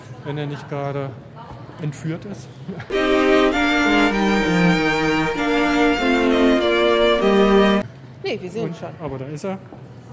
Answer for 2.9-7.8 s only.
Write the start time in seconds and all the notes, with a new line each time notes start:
2.90 C4 D#4 G4 D#5
3.51 A#3 D4 A#4 F5
3.85 G#3
4.10 G3 D#4 G5
4.46 F3
4.76 D#3
5.35 A#3 D4 F5
5.98 A3 C4 F4
6.30 D#5
6.57 A#3 D5
7.19 G3 G4 D#5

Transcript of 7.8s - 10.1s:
Nee, wir sehen ihn schon. Aber da ist er.